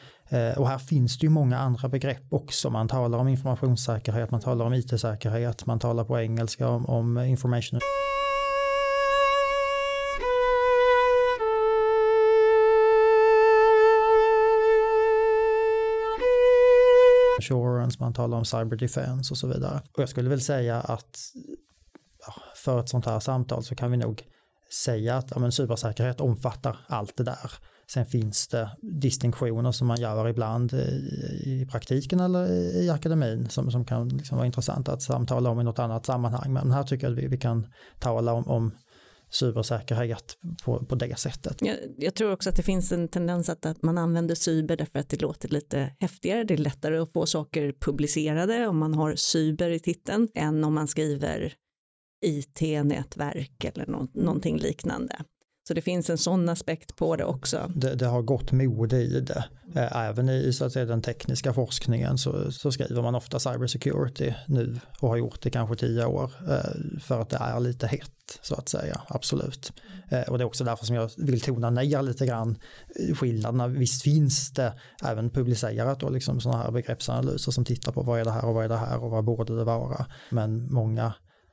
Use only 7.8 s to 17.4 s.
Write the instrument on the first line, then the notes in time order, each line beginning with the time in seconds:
violin
7.80 C#5
10.21 B4
11.38 A4
16.20 B4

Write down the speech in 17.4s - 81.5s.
assurance, man talar om cyber defense och så vidare. Och jag skulle väl säga att för ett sånt här samtal så kan vi nog säga att ja, men cybersäkerhet omfattar allt det där. Sen finns det distinktioner som man gör ibland i, i praktiken eller i akademin som, som kan liksom vara intressant att samtala om i något annat sammanhang. Men här tycker jag att vi, vi kan tala om, om cybersäkerhet på, på det sättet. Jag, jag, tror också att det finns en tendens att, att man använder cyber därför att det låter lite häftigare, det är lättare att få saker publicerade om man har cyber i titeln än om man skriver IT-nätverk eller no någonting liknande. Så det finns en sån aspekt på det också. Det, det har gått mode i det. Eh, även i så att säga, den tekniska forskningen så, så skriver man ofta cybersecurity nu och har gjort det kanske tio år eh, för att det är lite hett så att säga, absolut. Eh, och det är också därför som jag vill tona ner lite grann skillnaderna. Visst finns det även publicerat och liksom sådana här begreppsanalyser som tittar på vad är det här och vad är det här och vad borde det vara. Men många